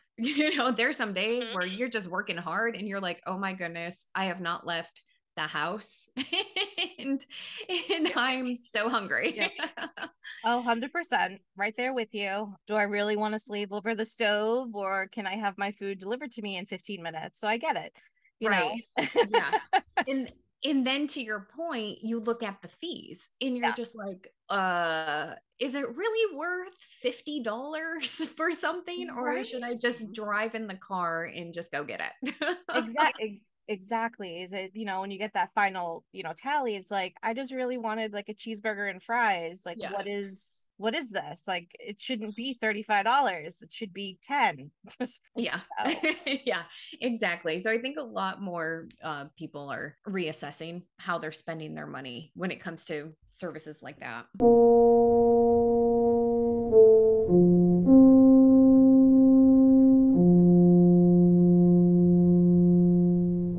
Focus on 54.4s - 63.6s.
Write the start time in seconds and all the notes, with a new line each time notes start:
54.40 A#3
56.70 A3
57.28 F3
57.85 C4
60.14 F3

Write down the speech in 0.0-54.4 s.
You know, there's some days where mm-hmm. you're just working hard and you're like, oh my goodness, I have not left the house and and I'm so hungry. Yeah. Oh, 100% right there with you. Do I really want to slave over the stove or can I have my food delivered to me in 15 minutes? So I get it. You right. yeah. And and then to your point, you look at the fees and you're yeah. just like, uh, is it really worth $50 for something? Or right. should I just drive in the car and just go get it? exactly. exactly is it you know when you get that final you know tally it's like i just really wanted like a cheeseburger and fries like Yeah. what is what is this like it shouldn't be $35 it should be 10 Yeah. Oh. yeah, exactly. So I think a lot more uh, people are reassessing how they're spending their money when it comes to services like that.